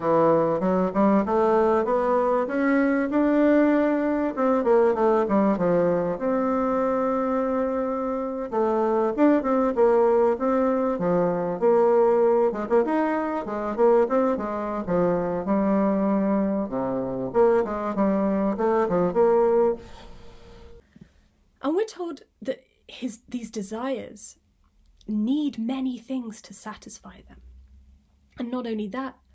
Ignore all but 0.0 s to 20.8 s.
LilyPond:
\new Staff \with { instrumentName = "bassoon" } { \time 4/4 \tempo 4 = 97 e4 fis8 g8 a4 b4 | cis'4 d'2 c'8 ais8 | a8 g8 f4 c'2~ | c'4.~ c'16 a4 d'8 c'8 ais16~ |
ais8. c'4 f4 ais4~ ais16~ | ais16 gis16 ais16 dis'4 gis8 ais8 c'8 gis8. | f4 g2 c4 | ais8 gis8 g4 a8 f8 ais4 | }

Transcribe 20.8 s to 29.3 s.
And we're told that his these desires need many things to satisfy them. And not only that,